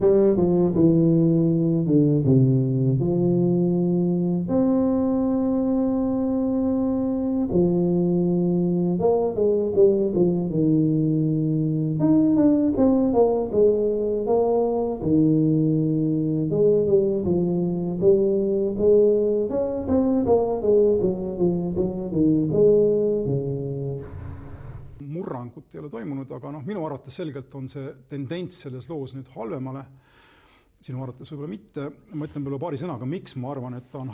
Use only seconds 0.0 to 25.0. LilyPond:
\new Staff \with { instrumentName = "tuba" } { \time 4/4 \tempo 4 = 80 g8 f8 e4. d8 c4 | f2 c'2~ | c'2 f2 | ais8 gis8 g8 f8 dis2 |
dis'8 d'8 c'8 ais8 gis4 ais4 | dis2 gis8 g8 f4 | g4 gis4 cis'8 c'8 ais8 gis8 | fis8 f8 fis8 dis8 gis4 cis4 | }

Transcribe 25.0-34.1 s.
murrangut ei ole toimunud, aga noh, minu arvates selgelt on see tendents selles loos nüüd halvemale. Sinu arvates võib-olla mitte, ma ütlen võib-olla paari sõnaga, miks ma arvan, et ta on